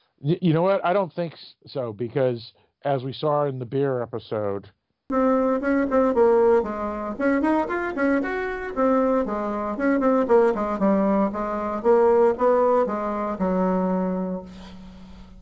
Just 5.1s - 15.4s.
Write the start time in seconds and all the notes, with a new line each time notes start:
5.10 C4
5.60 C#4
5.90 C4
6.14 A#3
6.62 G#3
7.18 C#4
7.41 D#4
7.68 F4
7.95 C#4
8.22 F#4
8.75 C4
9.25 G#3
9.77 C#4
10.00 C4
10.27 A#3
10.54 G#3
10.79 G3
11.32 G#3
11.82 A#3
12.37 B3
12.86 G#3
13.39 F#3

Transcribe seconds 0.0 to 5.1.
You know what? I don't think so because as we saw in the beer episode,